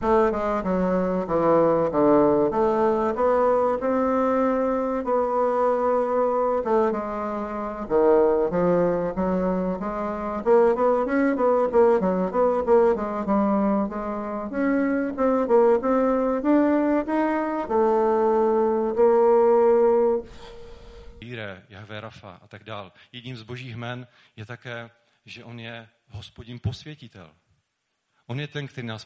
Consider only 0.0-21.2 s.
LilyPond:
\new Staff \with { instrumentName = "bassoon" } { \time 4/4 \tempo 4 = 95 a8 gis8 fis4 e4 d4 | a4 b4 c'2 | b2~ b8 a8 gis4~ | gis8 dis4 f4 fis4 gis8~ |
gis8 ais8 b8 cis'8 b8 ais8 fis8 b8 | ais8 gis8 g4 gis4 cis'4 | c'8 ais8 c'4 d'4 dis'4 | a2 ais2 | }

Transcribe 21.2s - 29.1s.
Jiré, Jahve Rafa a tak dál. Jedním z božích jmen je také, že on je hospodin posvětitel. On je ten, který nás